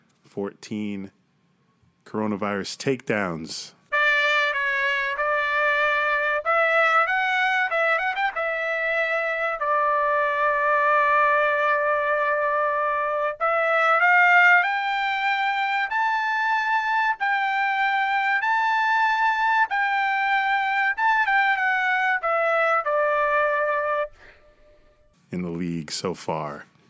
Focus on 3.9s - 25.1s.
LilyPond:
\new Staff \with { instrumentName = "trumpet" } { \time 4/4 \tempo 4 = 95 d''4 cis''4 d''2 | e''4 fis''4 e''8 fis''16 g''16 e''4~ | e''4 d''2.~ | d''2. e''4 |
f''4 g''2 a''4~ | a''4 g''2 a''4~ | a''4 g''2 a''8 g''8 | fis''4 e''4 d''2 | }